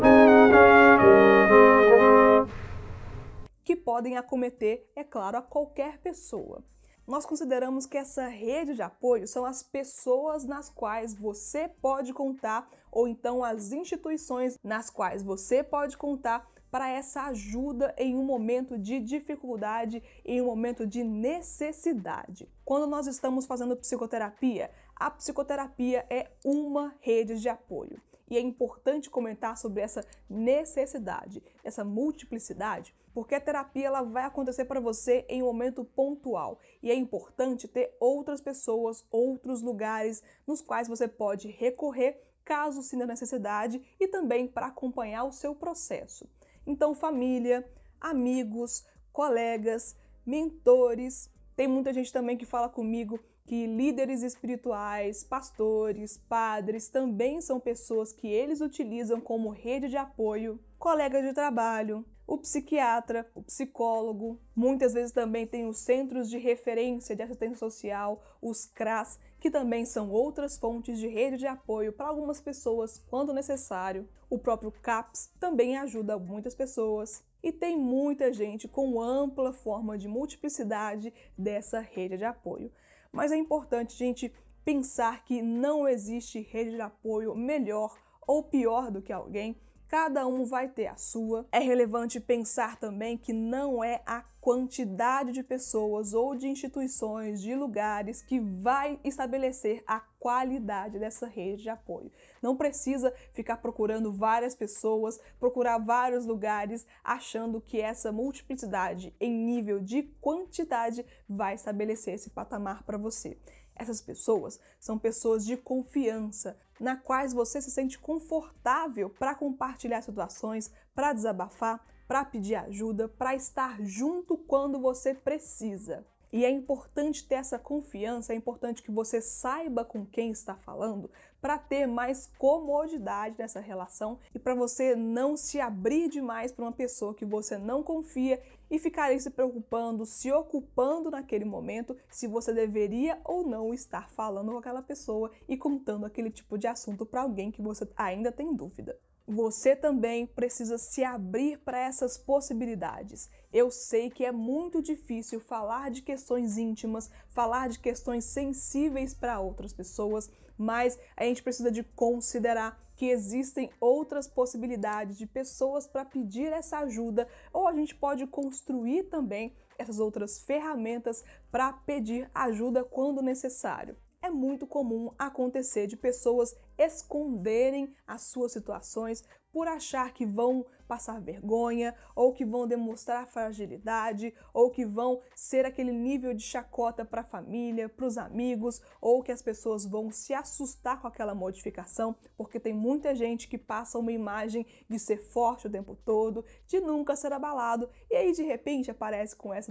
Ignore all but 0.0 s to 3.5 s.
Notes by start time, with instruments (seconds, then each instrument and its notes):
0.00 tuba C4, trombone D#4, horn G#4, trumpet G#5
0.27 trumpet F#5
0.51 trombone C#4, tuba C#4, trumpet F5
0.98 tuba G3, horn A#4, trumpet D#5
1.47 tuba G#3, trombone C4, horn G#4
1.88 trombone A#3
1.97 trombone C4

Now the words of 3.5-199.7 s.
que podem acometer, é claro, a qualquer pessoa nós consideramos que essa rede de apoio são as pessoas nas quais você pode contar, ou então as instituições nas quais você pode contar para essa ajuda em um momento de dificuldade, em um momento de necessidade. Quando nós estamos fazendo psicoterapia, a psicoterapia é uma rede de apoio. E é importante comentar sobre essa necessidade, essa multiplicidade, porque a terapia ela vai acontecer para você em um momento pontual e é importante ter outras pessoas, outros lugares nos quais você pode recorrer caso sinta necessidade e também para acompanhar o seu processo. Então, família, amigos, colegas, mentores. Tem muita gente também que fala comigo que líderes espirituais, pastores, padres também são pessoas que eles utilizam como rede de apoio, colegas de trabalho, o psiquiatra, o psicólogo, muitas vezes também tem os centros de referência de assistência social, os CRAS, que também são outras fontes de rede de apoio para algumas pessoas quando necessário. O próprio CAPS também ajuda muitas pessoas. E tem muita gente com ampla forma de multiplicidade dessa rede de apoio. Mas é importante, gente, pensar que não existe rede de apoio melhor ou pior do que alguém cada um vai ter a sua. É relevante pensar também que não é a quantidade de pessoas ou de instituições, de lugares que vai estabelecer a qualidade dessa rede de apoio. Não precisa ficar procurando várias pessoas, procurar vários lugares, achando que essa multiplicidade em nível de quantidade vai estabelecer esse patamar para você. Essas pessoas são pessoas de confiança, na quais você se sente confortável para compartilhar situações, para desabafar, para pedir ajuda, para estar junto quando você precisa. E é importante ter essa confiança, é importante que você saiba com quem está falando para ter mais comodidade nessa relação e para você não se abrir demais para uma pessoa que você não confia e ficar aí se preocupando, se ocupando naquele momento se você deveria ou não estar falando com aquela pessoa e contando aquele tipo de assunto para alguém que você ainda tem dúvida você também precisa se abrir para essas possibilidades. Eu sei que é muito difícil falar de questões íntimas, falar de questões sensíveis para outras pessoas, mas a gente precisa de considerar que existem outras possibilidades de pessoas para pedir essa ajuda, ou a gente pode construir também essas outras ferramentas para pedir ajuda quando necessário é muito comum acontecer de pessoas esconderem as suas situações por achar que vão passar vergonha, ou que vão demonstrar fragilidade, ou que vão ser aquele nível de chacota para a família, para os amigos, ou que as pessoas vão se assustar com aquela modificação, porque tem muita gente que passa uma imagem de ser forte o tempo todo, de nunca ser abalado, e aí de repente aparece com essa